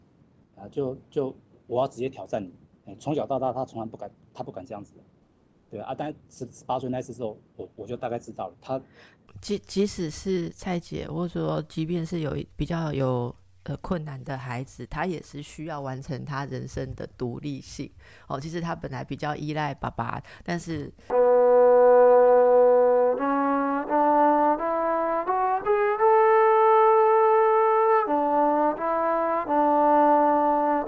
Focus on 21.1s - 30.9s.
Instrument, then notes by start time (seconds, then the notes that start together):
trombone
21.10 B3
23.17 C#4
23.88 D4
24.58 E4
25.26 F#4
25.65 G#4
25.99 A4
28.06 D4
28.76 E4
29.47 D4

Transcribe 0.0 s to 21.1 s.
啊就就我要直接挑战你，哎从小到大他从来不敢他不敢这样子，对啊，但十十八岁那次之后，我我就大概知道了，他即即使是蔡姐，或者说即便是有比较有。呃，困难的孩子，他也是需要完成他人生的独立性哦。其实他本来比较依赖爸爸，但是